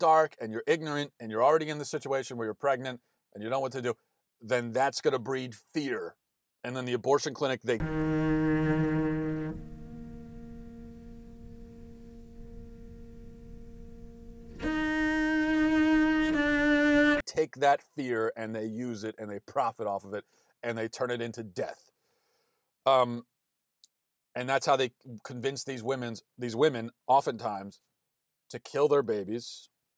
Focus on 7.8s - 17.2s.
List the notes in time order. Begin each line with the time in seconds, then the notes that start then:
7.80 D#3
9.51 A#3
14.63 D#4
16.34 D4